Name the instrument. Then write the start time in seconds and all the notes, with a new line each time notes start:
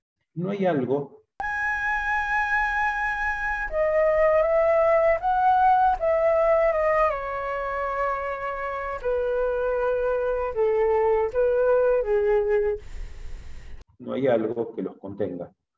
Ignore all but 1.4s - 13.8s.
flute
1.40 G#5
3.69 D#5
4.42 E5
5.20 F#5
5.99 E5
6.72 D#5
7.10 C#5
9.02 B4
10.54 A4
11.33 B4
12.02 G#4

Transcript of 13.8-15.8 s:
no hay algo que los contenga.